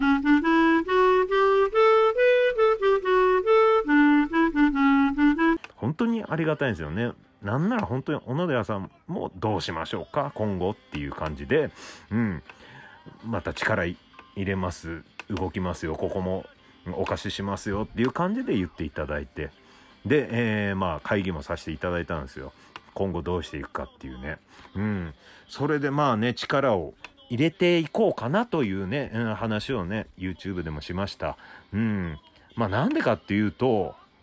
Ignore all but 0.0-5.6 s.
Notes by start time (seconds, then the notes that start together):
0.00 C#4
0.22 D4
0.41 E4
0.85 F#4
1.28 G4
1.72 A4
2.15 B4
2.55 A4
2.79 G4
3.01 F#4
3.43 A4
3.85 D4
4.30 E4
4.52 D4
4.71 C#4
5.14 D4
5.35 E4